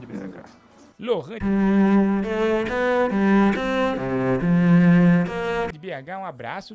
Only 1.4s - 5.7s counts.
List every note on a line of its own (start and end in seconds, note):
1.41 2.23 G3
2.23 2.66 A3
2.68 3.10 B3
3.10 3.53 G3
3.55 3.97 C4
3.97 4.40 C3
4.41 5.26 F3
5.26 5.69 A#3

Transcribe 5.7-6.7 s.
de BH, um abraço,